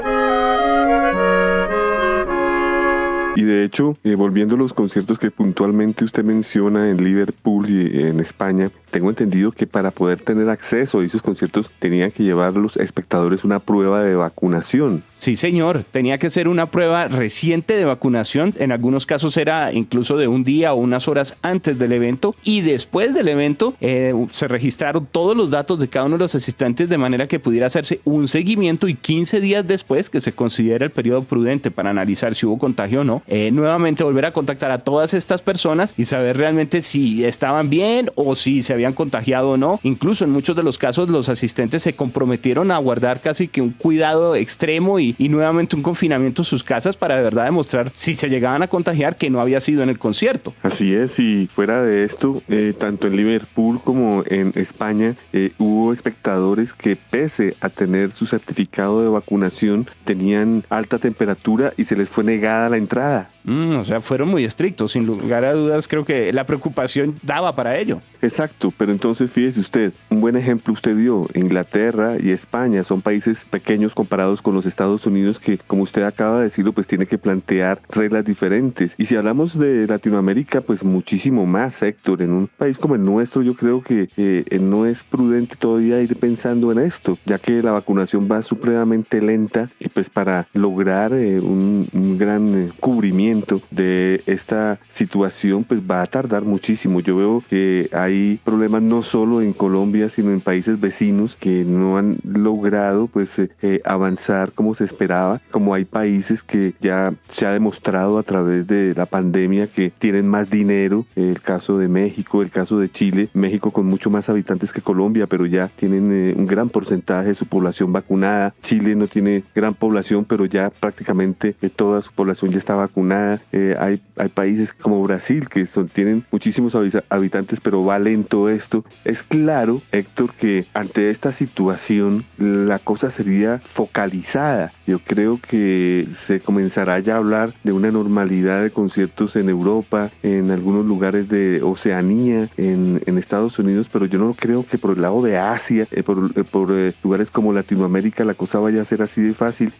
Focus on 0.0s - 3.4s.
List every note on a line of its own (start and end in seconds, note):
0.00 0.58 C4
0.00 0.85 G#4
0.00 0.87 D#5
0.00 0.28 G#5
0.28 0.56 F#5
0.56 1.12 C#4
0.56 1.12 F5
0.85 0.99 A#4
0.85 1.68 C#5
1.01 1.15 B4
1.12 1.68 F#3
1.12 1.67 A#4
1.12 2.26 D#5
1.67 2.23 G#3
1.67 1.95 G#4
1.67 2.24 C5
1.97 2.25 F#4
2.23 3.35 C#3
2.23 3.36 F4
2.23 3.36 G#4
2.23 3.36 C#5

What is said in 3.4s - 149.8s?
Y de hecho, eh, volviendo a los conciertos que puntualmente usted menciona en Liverpool y en España, tengo entendido que para poder tener acceso a esos conciertos tenían que llevar los espectadores una prueba de vacunación. Sí, señor. Tenía que ser una prueba reciente de vacunación. En algunos casos era incluso de un día o unas horas antes del evento. Y después del evento eh, se registraron todos los datos de cada uno de los asistentes de manera que pudiera hacerse un seguimiento y 15 días después, que se considera el periodo prudente para analizar si hubo contagio o no, eh, nuevamente volver a contactar a todas estas personas y saber realmente si estaban bien o si se habían contagiado o no. Incluso en muchos de los casos los asistentes se comprometieron a guardar casi que un cuidado extremo y, nuevamente un confinamiento en sus casas para de verdad demostrar si se llegaban a contagiar que no había sido en el concierto. Así es, y fuera de esto, eh, tanto en Liverpool como en España eh, hubo espectadores que pese a tener su certificado de vacunación tenían alta temperatura y se les fue negada la entrada. Mm, o sea, fueron muy estrictos, sin lugar a dudas, creo que la preocupación daba para ello. Exacto, pero entonces fíjese usted, un buen ejemplo usted dio, Inglaterra y España son países pequeños comparados con los Estados Unidos que, como usted acaba de decirlo, pues tiene que plantear reglas diferentes. Y si hablamos de Latinoamérica, pues muchísimo más, Héctor. En un país como el nuestro, yo creo que eh, no es prudente todavía ir pensando en esto, ya que la vacunación va supremamente lenta y pues para lograr eh, un, gran eh, cubrimiento de esta situación, pues va a tardar muchísimo. Yo veo que hay problemas no solo en Colombia, sino en países vecinos que no han logrado pues eh, eh, avanzar como se esperaba, como hay países que ya se ha demostrado a través de la pandemia que tienen más dinero, el caso de México, el caso de Chile, México con mucho más habitantes que Colombia, pero ya tienen eh, un gran porcentaje de su población vacunada, Chile no tiene gran población, pero ya prácticamente toda su población ya está vacunada, eh, hay, hay países como Brasil que son, tienen muchísimos habitantes, pero va lento esto. Es claro, Héctor, que ante esta situación la cosa sería focalizada. Yo creo que se comenzará ya a hablar de una normalidad de conciertos en Europa, en algunos lugares de Oceanía, en, en Estados Unidos, pero yo no creo que por el lado de Asia, eh, por, eh, por lugares como Latinoamérica, la cosa vaya a ser así de fácil.